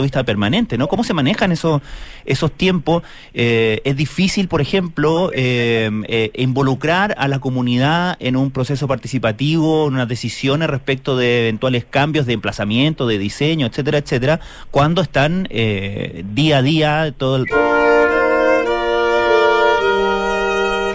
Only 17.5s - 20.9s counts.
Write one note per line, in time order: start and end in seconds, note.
17.50 19.21 A#3
17.50 18.10 D4
17.50 18.64 F4
17.50 18.08 A#4
18.10 18.62 D#4
18.10 18.65 C5
18.62 19.78 F4
18.62 20.94 A#4
18.62 19.80 D5
19.24 19.78 A3
19.78 20.93 G3
19.78 20.94 G4
19.78 20.94 D#5